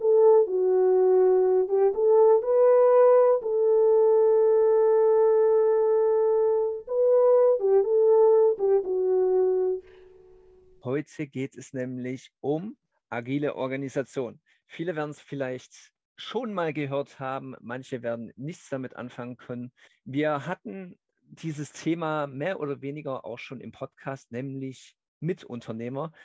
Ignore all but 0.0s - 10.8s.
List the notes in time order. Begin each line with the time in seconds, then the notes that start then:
0.00 A4
0.46 F#4
1.68 G4
1.94 A4
2.42 B4
3.42 A4
6.87 B4
7.59 G4
7.83 A4
8.58 G4
8.84 F#4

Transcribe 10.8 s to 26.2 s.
Heute geht es nämlich um agile Organisation. Viele werden es vielleicht schon mal gehört haben, manche werden nichts damit anfangen können. Wir hatten dieses Thema mehr oder weniger auch schon im Podcast, nämlich Mitunternehmer.